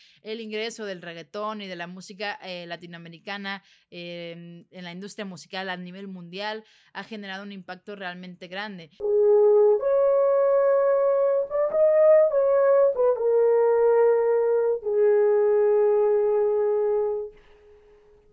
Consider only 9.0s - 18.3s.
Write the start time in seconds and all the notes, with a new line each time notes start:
9.00 G#4
9.79 C#5
11.50 D5
11.71 D#5
12.30 C#5
12.95 B4
13.16 A#4
14.82 G#4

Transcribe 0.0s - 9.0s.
el ingreso del reggaetón y de la música eh, latinoamericana en la industria musical a nivel mundial ha generado un impacto realmente grande.